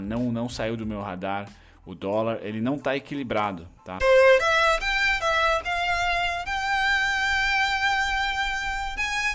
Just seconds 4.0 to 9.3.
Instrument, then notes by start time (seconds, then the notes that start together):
violin
4.00 C5
4.39 E5
4.80 G5
5.20 E5
5.64 F5
6.45 G5
8.96 G#5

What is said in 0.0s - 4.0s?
Não não saiu do meu radar o dólar, ele não está equilibrado, tá?